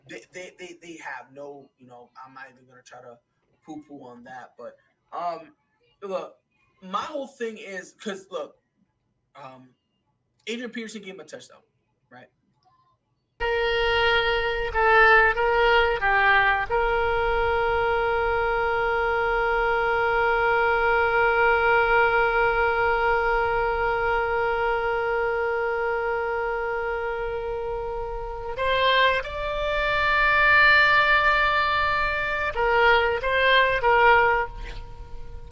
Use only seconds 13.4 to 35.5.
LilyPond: \new Staff \with { instrumentName = "oboe" } { \time 4/4 \tempo 4 = 91 ais'2 a'4 ais'4 | g'4 ais'2.~ | ais'1~ | ais'1~ |
ais'1~ | ais'2. c''4 | d''1~ | d''4 ais'4 c''4 ais'4 | }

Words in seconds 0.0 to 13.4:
they, they they they have no, you know, I'm not even gonna try to poo poo on that. But um, look, my whole thing is because look, um, Adrian Peterson gave him a touchdown, right?